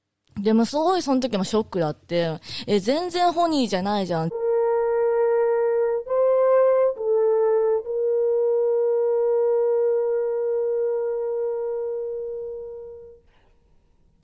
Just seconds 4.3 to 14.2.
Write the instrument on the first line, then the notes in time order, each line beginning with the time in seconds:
horn
4.30 A#4
6.06 C5
6.96 A4
7.85 A#4